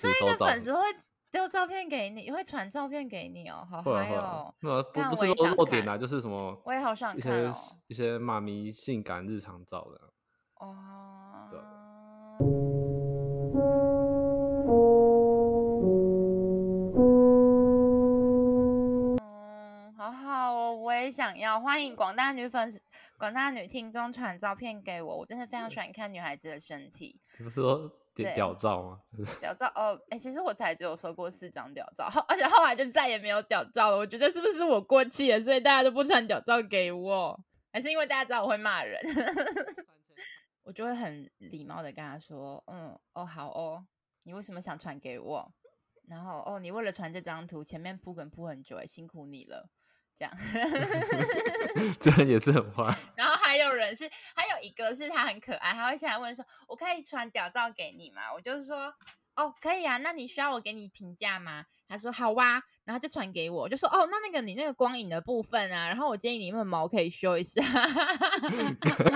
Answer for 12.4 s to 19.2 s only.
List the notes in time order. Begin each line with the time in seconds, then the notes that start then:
12.40 C#3
13.53 C#4
14.67 A#3
15.80 F#3
16.95 B3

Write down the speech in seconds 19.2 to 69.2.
好好哦，我也想要。欢迎广大女粉丝、广大女听众传照片给我，我真的非常喜欢看女孩子的身体。你不是说点屌照吗？屌照哦，哎、欸，其实我才只有收过四张屌照，后而且后来就再也没有屌照了。我觉得是不是我过气了，所以大家都不传屌照给我？还是因为大家知道我会骂人？我就会很礼貌的跟他说：“嗯，哦，好哦，你为什么想传给我？然后哦，你为了传这张图，前面铺梗铺很久，哎，辛苦你了。”这样，这样也是很坏。然后还有人是，还有一个是他很可爱，他会现在问说：“我可以传屌照给你吗？”我就是说：“哦，可以啊。”那你需要我给你评价吗？他说：“好哇。”然后就传给我，我就说：“哦，那那个你那个光影的部分啊，然后我建议你们毛可以修一下。